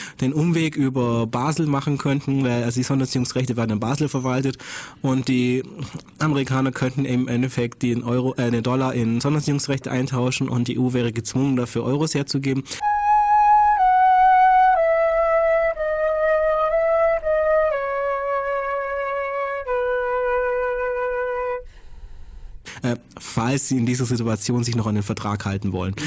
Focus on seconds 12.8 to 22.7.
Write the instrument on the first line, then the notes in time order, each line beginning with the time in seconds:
flute
12.80 G#5
13.77 F#5
14.75 E5
15.75 D#5
16.70 E5
17.22 D#5
17.71 C#5
19.65 B4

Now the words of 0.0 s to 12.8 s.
den Umweg über Basel machen könnten, weil also die Sonderziehungsrechte werden in Basel verwaltet und die Amerikaner könnten im Endeffekt den Euro, äh, den Dollar in Sonderziehungsrechte eintauschen und die EU wäre gezwungen, dafür Euros herzugeben,